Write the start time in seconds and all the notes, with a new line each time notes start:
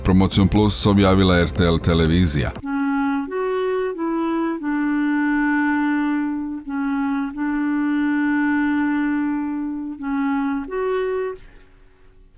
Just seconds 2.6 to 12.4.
2.60 C#4
3.27 F#4
3.94 E4
4.59 D4
6.65 C#4
7.33 D4
9.98 C#4
10.67 F#4